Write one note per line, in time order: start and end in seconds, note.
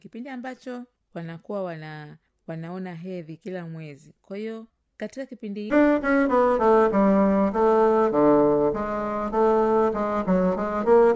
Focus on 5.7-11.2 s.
5.70 6.00 D4
6.02 6.28 C#4
6.28 6.58 B3
6.58 6.89 A3
6.91 7.52 G3
7.53 8.11 A3
8.11 8.71 D3
8.73 9.31 G#3
9.31 9.91 A3
9.93 10.24 G#3
10.26 10.55 F#3
10.55 10.84 G#3
10.84 11.15 A#3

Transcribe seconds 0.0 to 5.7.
kipindi ambacho wanakuwa wana wanaona hedhi kila mwezi. Kwa hiyo katika kipindi